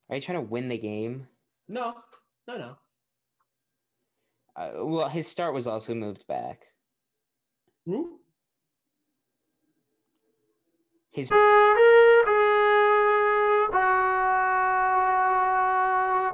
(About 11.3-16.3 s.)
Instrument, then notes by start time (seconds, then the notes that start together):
trombone
11.30 G#4
11.76 A#4
12.25 G#4
13.72 F#4